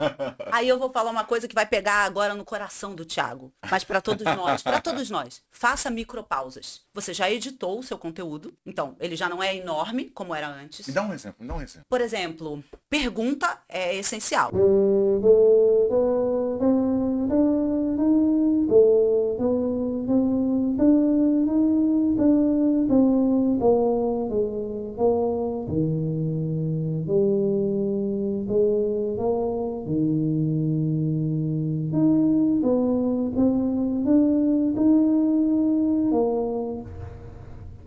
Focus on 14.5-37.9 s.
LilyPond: \new Staff \with { instrumentName = "tuba" } { \time 4/4 \tempo 4 = 86 g4 a4 b4 c'4 | d'4 dis'4 a4 b4 | c'4 d'4 dis'4 d'4 | c'4 ais4 gis4 ais4 |
dis2 g2 | gis4 ais4 dis2~ | dis4 dis'4 b4 c'4 | d'4 dis'2 ais4 | }